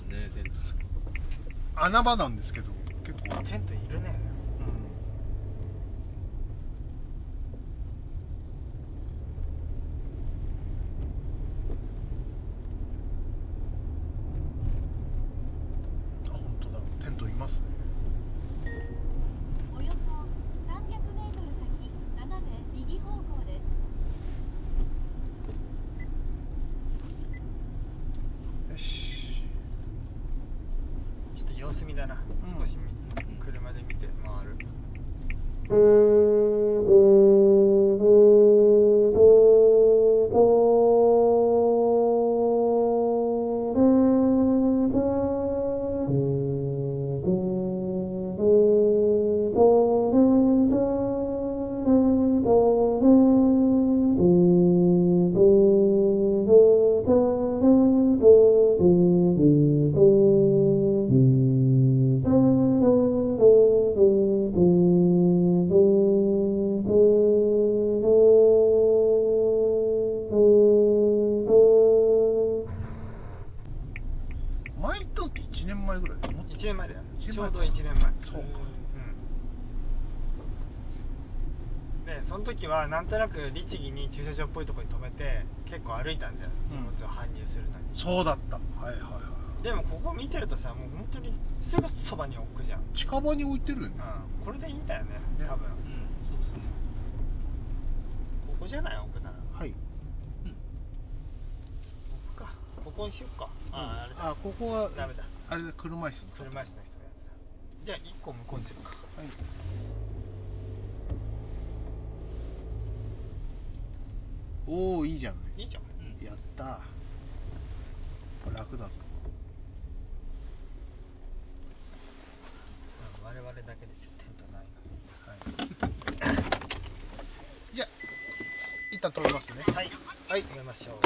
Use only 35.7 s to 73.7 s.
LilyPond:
\new Staff \with { instrumentName = "tuba" } { \time 4/4 \tempo 4 = 52 gis4 g4 gis4 a4 | ais2. c'4 | cis'4 cis4 fis4 gis4 | ais8 c'8 cis'4 c'8 ais8 c'4 |
f4 g4 a8 b8 c'8 a8 | f8 d8 g4 c4 c'8 b8 | a8 g8 f4 g4 gis4 | a2 gis4 a4 | }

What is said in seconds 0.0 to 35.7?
ねで穴場なんですけど結構。テントいるねうんあ本当だテントいますねおよそ 300メートル先斜め右方向で すよしちょっと様子見だな、うん少しみ車で見て回る